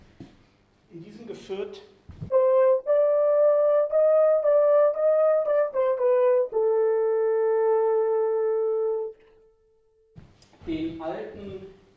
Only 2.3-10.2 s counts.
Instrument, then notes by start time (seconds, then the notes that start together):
horn
2.30 C5
2.86 D5
3.90 D#5
4.43 D5
4.94 D#5
5.46 D5
5.73 C5
5.98 B4
6.52 A4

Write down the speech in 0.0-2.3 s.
in diesem Geführt